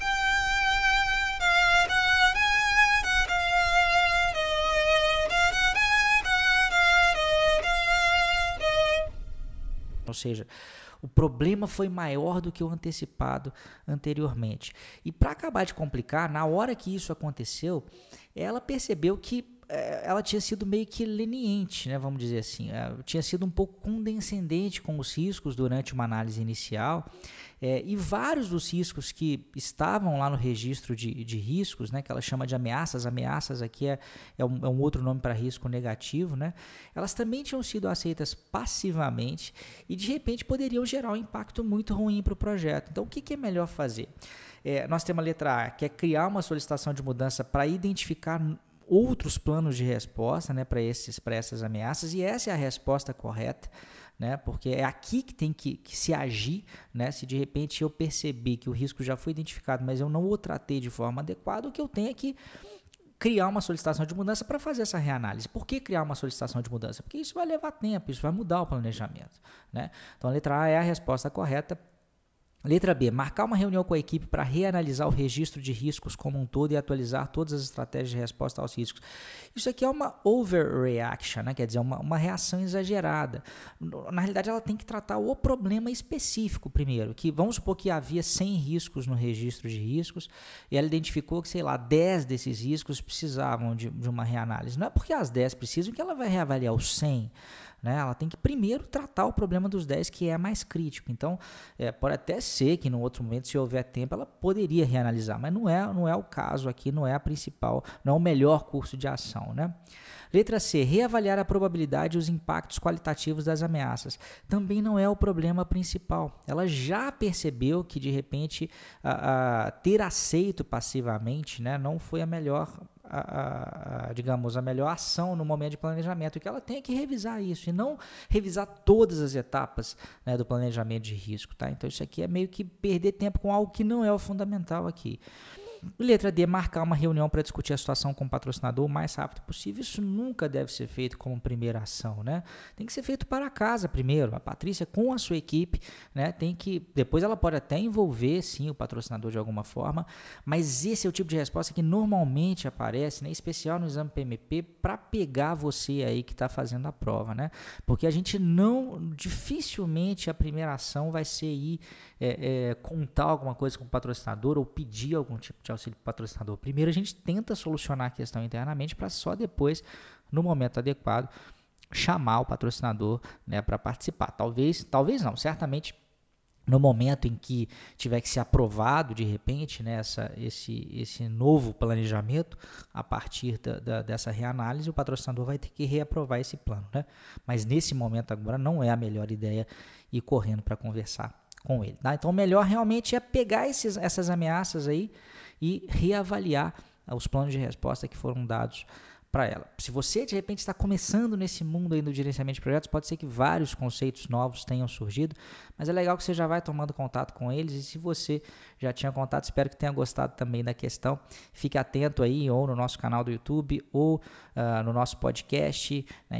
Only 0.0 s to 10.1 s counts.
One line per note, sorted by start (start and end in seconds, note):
0.00 1.40 G5
1.40 1.87 F5
1.89 2.34 F#5
2.34 3.03 G#5
3.03 3.27 F#5
3.28 4.34 F5
4.34 5.28 D#5
5.29 5.52 F5
5.52 5.74 F#5
5.74 6.22 G#5
6.24 6.70 F#5
6.70 7.14 F5
7.14 7.61 D#5
7.63 8.57 F5
8.60 9.07 D#5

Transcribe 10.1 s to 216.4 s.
Ou seja, o problema foi maior do que o antecipado anteriormente. E para acabar de complicar, na hora que isso aconteceu, ela percebeu que ela tinha sido meio que leniente, né, vamos dizer assim, é, tinha sido um pouco condescendente com os riscos durante uma análise inicial, é, e vários dos riscos que estavam lá no registro de, de riscos, né, que ela chama de ameaças, ameaças aqui é, é, um, é um outro nome para risco negativo, né, elas também tinham sido aceitas passivamente e de repente poderiam gerar um impacto muito ruim para o projeto. Então, o que, que é melhor fazer? É, nós temos a letra A, que é criar uma solicitação de mudança para identificar outros planos de resposta né, para essas ameaças, e essa é a resposta correta, né, porque é aqui que tem que, que se agir. Né, se de repente eu perceber que o risco já foi identificado, mas eu não o tratei de forma adequada, o que eu tenho é que criar uma solicitação de mudança para fazer essa reanálise. Por que criar uma solicitação de mudança? Porque isso vai levar tempo, isso vai mudar o planejamento. Né? Então a letra A é a resposta correta Letra B. Marcar uma reunião com a equipe para reanalisar o registro de riscos como um todo e atualizar todas as estratégias de resposta aos riscos. Isso aqui é uma overreaction, né? quer dizer, uma, uma reação exagerada. Na realidade, ela tem que tratar o problema específico primeiro. Que vamos supor que havia 100 riscos no registro de riscos e ela identificou que, sei lá, 10 desses riscos precisavam de, de uma reanálise. Não é porque as 10 precisam que ela vai reavaliar os 100. Né? Ela tem que primeiro tratar o problema dos 10 que é mais crítico. Então, é, pode até ser que no outro momento, se houver tempo, ela poderia reanalisar, mas não é, não é o caso aqui, não é a principal, não é o melhor curso de ação. Né? Letra C. Reavaliar a probabilidade e os impactos qualitativos das ameaças. Também não é o problema principal. Ela já percebeu que, de repente, a, a, ter aceito passivamente né, não foi a melhor a, a, digamos, a melhor ação no momento de planejamento, que ela tem que revisar isso e não revisar todas as etapas né, do planejamento de risco. Tá? Então, isso aqui é meio que perder tempo com algo que não é o fundamental aqui. Letra D, marcar uma reunião para discutir a situação com o patrocinador o mais rápido possível. Isso nunca deve ser feito como primeira ação, né? Tem que ser feito para casa primeiro. A Patrícia com a sua equipe, né? Tem que depois ela pode até envolver sim o patrocinador de alguma forma, mas esse é o tipo de resposta que normalmente aparece, né? Especial no exame PMP para pegar você aí que está fazendo a prova, né? Porque a gente não, dificilmente a primeira ação vai ser ir é, é, contar alguma coisa com o patrocinador ou pedir algum tipo de de auxílio patrocinador. Primeiro a gente tenta solucionar a questão internamente para só depois, no momento adequado, chamar o patrocinador né, para participar. Talvez, talvez não, certamente no momento em que tiver que ser aprovado de repente né, esse, esse novo planejamento, a partir da, da, dessa reanálise, o patrocinador vai ter que reaprovar esse plano. Né? Mas nesse momento agora não é a melhor ideia ir correndo para conversar com ele. Tá? Então o melhor realmente é pegar esses, essas ameaças aí e reavaliar os planos de resposta que foram dados para ela. Se você de repente está começando nesse mundo aí do gerenciamento de projetos, pode ser que vários conceitos novos tenham surgido, mas é legal que você já vai tomando contato com eles e se você já tinha contato, espero que tenha gostado também da questão. Fique atento aí ou no nosso canal do YouTube ou uh, no nosso podcast, né,